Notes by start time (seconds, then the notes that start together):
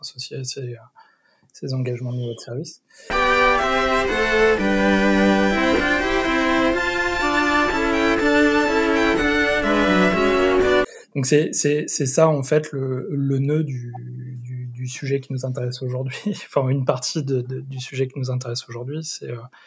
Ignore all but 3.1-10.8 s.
3.10 B3 G4 D5 G5
3.57 C4 C5 E5
4.07 A3 A4 F#5
4.57 G3 D4 B4 G5
5.50 C4 E4 C5
5.79 D4 F4
5.99 E4 G4
6.24 C4 E4
6.72 F4 A5
7.20 D4 D5
7.70 C#4 E4 A4
7.92 G5
8.18 D4 A5
8.67 C#4 E4
8.95 G5
9.16 D4 F#5
9.62 G#3 B4 E5
9.87 F#3
10.12 G#3 C#4 F#4
10.34 A#3
10.60 B3 D4 D5